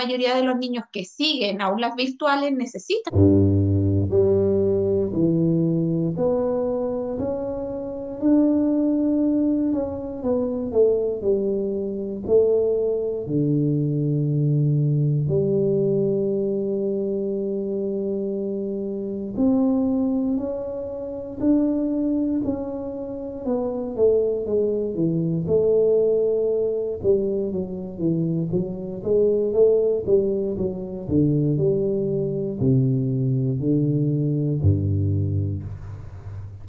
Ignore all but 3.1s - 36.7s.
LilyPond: \new Staff \with { instrumentName = "tuba" } { \time 4/4 \tempo 4 = 59 g,4 g4 e4 b4 | cis'4 d'4. cis'8 b8 a8 | g4 a4 d2 | g1 |
c'4 cis'4 d'4 cis'4 | b8 a8 gis8 e8 a4. g8 | fis8 e8 fis8 gis8 a8 g8 fis8 d8 | g4 c4 d4 g,4 | }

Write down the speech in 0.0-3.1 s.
mayoría de los niños que siguen aulas virtuales necesita